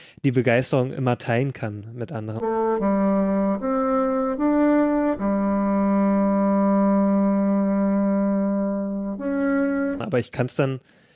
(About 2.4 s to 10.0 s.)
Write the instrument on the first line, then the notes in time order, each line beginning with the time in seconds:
bassoon
2.40 A3
2.79 G3
3.59 C4
4.37 D4
5.18 G3
9.17 C#4